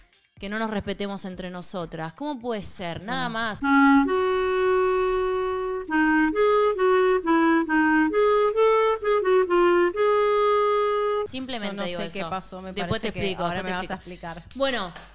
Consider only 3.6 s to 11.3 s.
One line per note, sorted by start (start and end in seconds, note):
3.62 4.05 C#4
4.05 5.85 F#4
5.88 6.32 D#4
6.32 6.75 G#4
6.75 7.20 F#4
7.23 7.65 E4
7.65 8.09 D#4
8.09 8.53 G#4
8.53 8.98 A4
9.01 9.21 G#4
9.21 9.44 F#4
9.46 9.92 F4
9.93 11.26 G#4